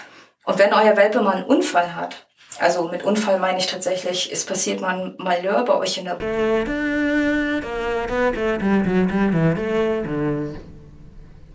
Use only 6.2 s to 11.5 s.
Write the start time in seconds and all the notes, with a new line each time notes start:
6.20 A3
6.66 D4
7.62 A#3
8.08 B3
8.35 A3
8.60 G3
8.85 F#3
9.09 G3
9.32 E3
9.56 A3
10.05 D3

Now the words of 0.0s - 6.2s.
Und wenn euer Welpe mal einen Unfall hat, also mit Unfall meine ich tatsächlich, es passiert mal ein Malheur bei euch in der